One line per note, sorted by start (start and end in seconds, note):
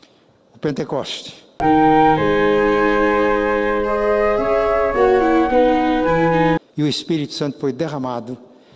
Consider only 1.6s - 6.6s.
1.60 2.16 D#3
1.60 3.83 D#4
1.60 2.17 A#4
1.60 2.15 G5
2.15 4.38 G#3
2.15 4.39 C5
2.15 3.82 G#5
3.84 4.95 G#4
3.84 4.36 D#5
4.36 4.93 C#4
4.36 5.50 C#5
4.36 4.92 E5
4.94 5.49 A#3
4.94 5.20 F#4
4.94 6.03 F#5
5.20 5.48 E4
5.49 6.04 B3
5.49 6.06 D#4
5.49 6.58 B4
6.03 6.58 E3
6.03 6.32 E4
6.03 6.58 G#5
6.32 6.58 D#4